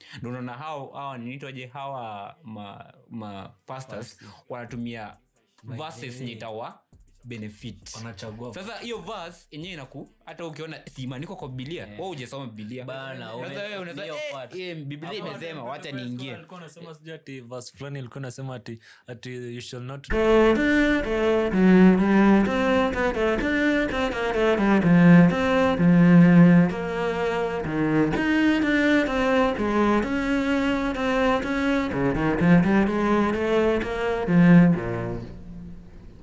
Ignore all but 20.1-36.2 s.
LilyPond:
\new Staff \with { instrumentName = "cello" } { \time 4/4 \tempo 4 = 127 a4 d'4 a4 fis4 | g4 c'4 b8 a8 d'4 | c'8 ais8 a8 g8 f4 c'4 | f2 ais2 |
dis4 dis'4 d'4 c'4 | gis4 cis'2 c'4 | cis'4 cis8 dis8 f8 g8 gis4 | a4 ais4 f4 ais,4 | }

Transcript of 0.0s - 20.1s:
ndo unaona hao hawa ninitwaje hawa ma, ma pastors wanatumia verses yenye itawa benefit sasa hiyo verse yenyewe inaku hata ukiona simaandikwa kwa bibilia yeah. Bana, wewe unaweza eh, part. eh, imesema wacha niingie Alikuwa anasema ati verse fulani ilikuwa nasema ati ati you shall not